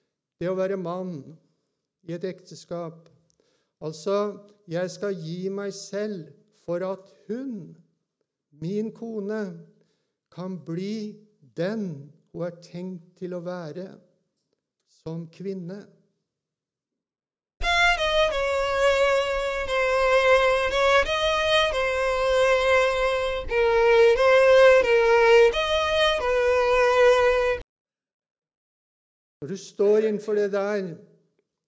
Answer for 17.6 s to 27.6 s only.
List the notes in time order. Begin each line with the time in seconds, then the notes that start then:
17.63 F5
17.97 D#5
18.31 C#5
19.67 C5
20.70 C#5
21.05 D#5
21.72 C5
23.49 A#4
24.15 C5
24.82 A#4
25.52 D#5
26.20 B4